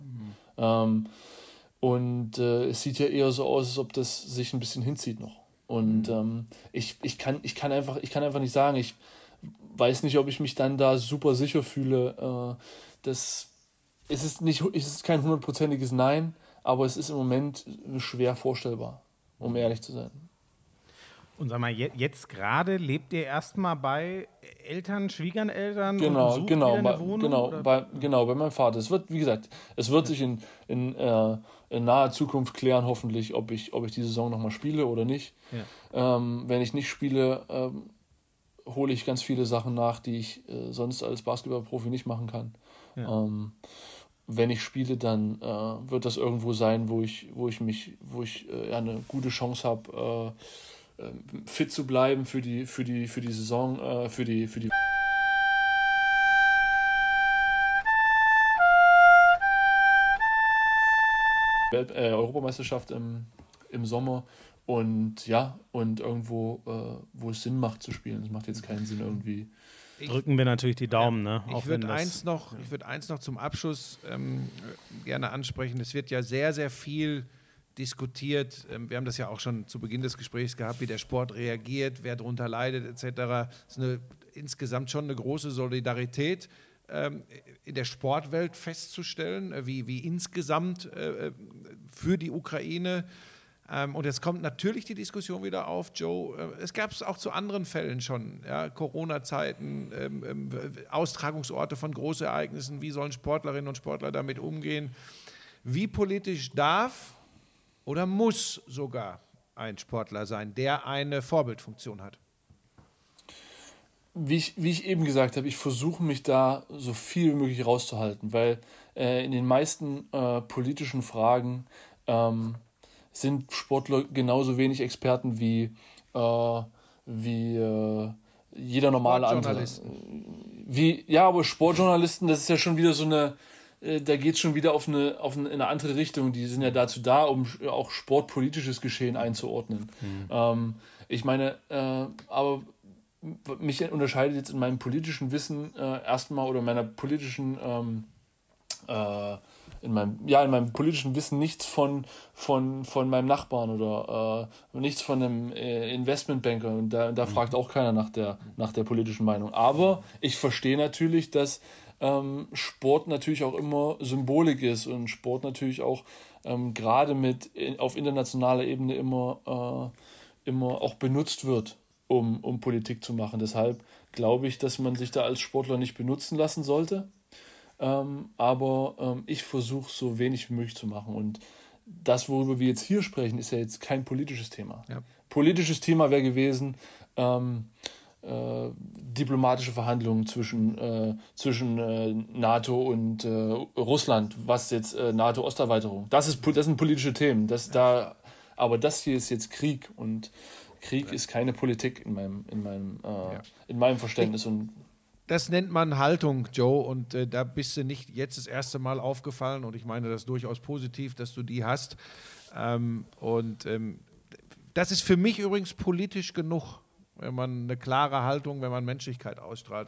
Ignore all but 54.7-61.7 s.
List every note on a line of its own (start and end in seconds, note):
54.70 57.82 G5
57.84 58.58 A5
58.58 59.35 F5
59.39 60.17 G5
60.18 61.72 A5